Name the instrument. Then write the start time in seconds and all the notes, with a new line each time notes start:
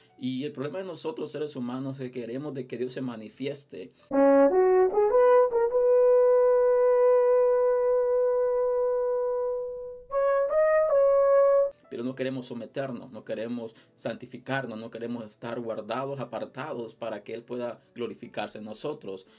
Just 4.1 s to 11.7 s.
horn
4.11 C#4
4.50 F#4
4.93 G#4
5.10 B4
5.51 A#4
5.70 B4
10.10 C#5
10.49 D#5
10.89 C#5